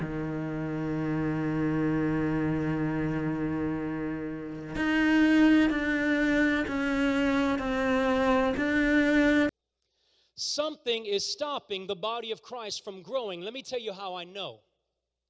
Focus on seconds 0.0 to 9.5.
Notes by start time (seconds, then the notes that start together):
0.00 D#3
4.75 D#4
5.70 D4
6.67 C#4
7.58 C4
8.56 D4